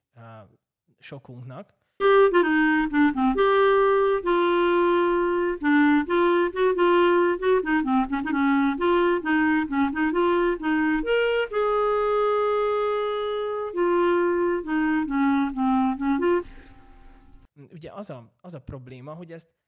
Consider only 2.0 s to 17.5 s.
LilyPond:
\new Staff \with { instrumentName = "clarinet" } { \time 4/4 \tempo 4 = 133 g'8. f'16 dis'4 d'8 c'8 g'4~ | g'4 f'2. | d'4 f'4 fis'8 f'4. | fis'8 dis'8 c'8 cis'16 dis'16 cis'4 f'4 |
dis'4 cis'8 dis'8 f'4 dis'4 | ais'4 gis'2.~ | gis'2 f'2 | dis'4 cis'4 c'4 cis'8 f'8 | }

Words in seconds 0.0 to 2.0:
uh, sokunknak,